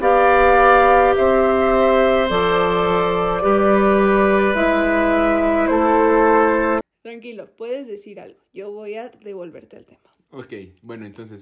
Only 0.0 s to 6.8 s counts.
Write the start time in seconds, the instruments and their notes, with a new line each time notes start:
0.00 bassoon B3, clarinet G4, oboe D5, flute F5
1.15 bassoon C4, oboe C5, flute E5
2.29 bassoon F3, clarinet A4, flute D5
3.41 bassoon G3, clarinet G4, oboe B4
4.54 bassoon G#3, clarinet E4, flute E5
5.67 bassoon A3, oboe A4, flute C5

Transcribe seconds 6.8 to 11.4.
Tranquilo, puedes decir algo. Yo voy a devolverte al tema. Ok, bueno, entonces.